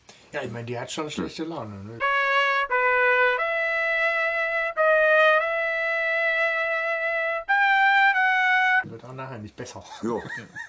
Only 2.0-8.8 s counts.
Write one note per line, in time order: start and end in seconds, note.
2.00 2.68 C#5
2.70 3.38 B4
3.38 4.74 E5
4.76 5.40 D#5
5.40 7.44 E5
7.48 8.14 G5
8.14 8.82 F#5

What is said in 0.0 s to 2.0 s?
Ja, ich meine, die hat schon schlechte Laune. Ne?